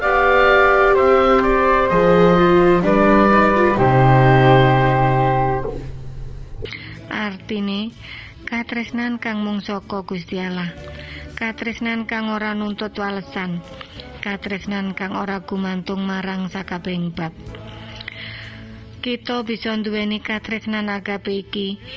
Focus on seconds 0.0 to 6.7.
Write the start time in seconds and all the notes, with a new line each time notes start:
0.00 B3 G4 D5 F5
0.94 C4 C5 E5
1.42 D5
1.88 F3 G#4 D#5
2.36 F4
2.81 G3 D4 B4 D5
3.30 D#4
3.54 F4
3.74 C3 D#4 G4 C5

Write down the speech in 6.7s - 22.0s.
Artine katresnan kang mung saka Gusti Allah. Katresnan kang ora nuntut walesan. Katresnan kang ora gumantung marang sakabehing bab. Kita bisa nduweni katresnan agape iki